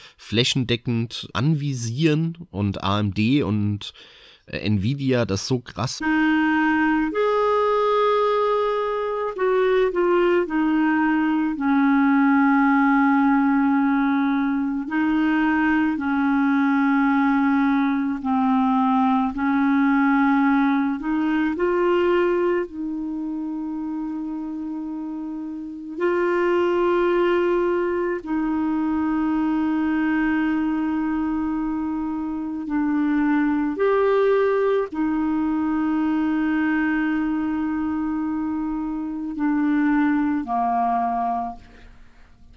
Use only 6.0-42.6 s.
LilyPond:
\new Staff \with { instrumentName = "clarinet" } { \time 4/4 \tempo 4 = 54 dis'4 gis'2 fis'8 f'8 | dis'4 cis'2. | dis'4 cis'2 c'4 | cis'4. dis'8 f'4 dis'4~ |
dis'2 f'2 | dis'1 | d'4 g'4 dis'2~ | dis'2 d'4 ais4 | }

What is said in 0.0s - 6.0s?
flächendeckend anvisieren und AMD und äh, Nvidia das so krass